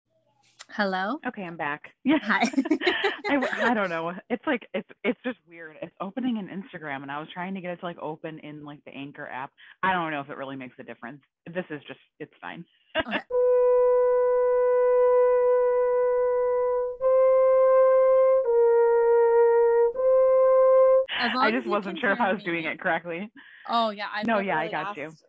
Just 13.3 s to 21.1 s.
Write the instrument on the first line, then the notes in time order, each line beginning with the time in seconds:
horn
13.30 B4
17.00 C5
18.44 A#4
19.94 C5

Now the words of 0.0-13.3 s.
Hello. Okay, I'm back. Yeah. Hi. I, I don't know. It's like it's it's just weird. It's opening an Instagram, and I was trying to get it to like open in like the Anchor app. I don't know if it really makes a difference. This is just it's fine. Okay.